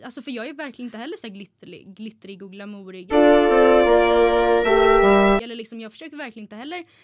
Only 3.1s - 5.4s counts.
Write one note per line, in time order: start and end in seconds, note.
3.10 3.49 D4
3.10 4.66 F4
3.10 3.85 A4
3.10 4.64 D5
3.49 3.85 C4
3.85 4.62 A#3
3.85 5.39 A#4
4.64 5.01 A3
4.64 5.39 G4
4.64 5.39 E5
5.01 5.39 G3